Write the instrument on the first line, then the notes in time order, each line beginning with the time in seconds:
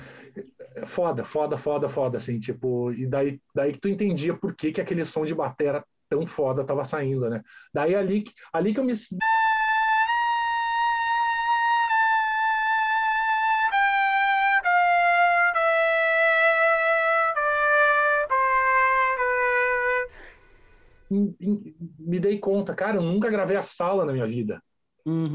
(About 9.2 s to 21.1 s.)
trumpet
9.20 A5
10.07 A#5
11.89 A5
13.71 G5
14.63 F5
15.53 E5
17.34 D5
18.30 C5
19.17 B4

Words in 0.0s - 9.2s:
foda, foda, foda, foda, assim, tipo, e daí, daí que tu entendia por que, que aquele som de batera tão foda tava saindo, né? Daí ali, que- ali que eu me,